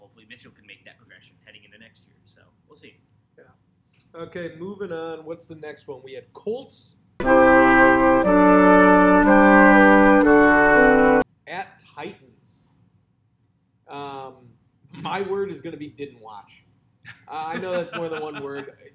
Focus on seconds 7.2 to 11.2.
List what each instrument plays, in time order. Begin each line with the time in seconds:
7.20 bassoon C3, clarinet E4, oboe G4
7.26 flute C5
8.23 bassoon F#3, clarinet D4, oboe A4, flute D5
9.22 bassoon G3, oboe G4, flute C5
9.74 flute B4
10.22 bassoon D3, oboe F#4, flute A4
10.73 clarinet C4, flute B4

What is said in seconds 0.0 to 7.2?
Hopefully, Mitchell can make that progression heading into next year. So we'll see. Yeah. Okay, moving on. What's the next one? We had Colts